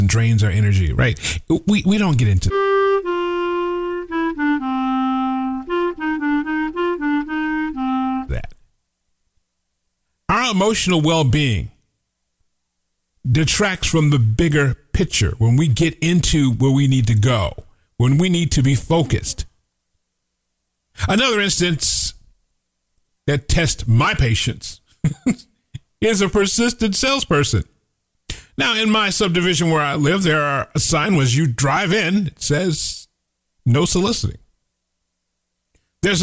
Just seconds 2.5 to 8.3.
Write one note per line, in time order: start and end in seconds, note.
2.50 3.02 G4
3.02 4.07 F4
4.08 4.34 E4
4.35 4.59 D4
4.59 5.64 C4
5.66 5.93 F4
5.97 6.18 D#4
6.18 6.43 D4
6.43 6.69 D#4
6.73 6.97 F4
6.97 7.23 D4
7.25 7.72 D#4
7.72 8.25 C4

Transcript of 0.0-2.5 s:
and drains our energy, right? We, we don't get into